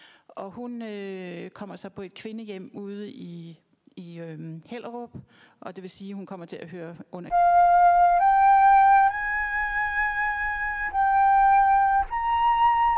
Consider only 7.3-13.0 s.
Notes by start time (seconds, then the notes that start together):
7.30 F5
8.19 G5
9.09 G#5
10.91 G5
12.10 A#5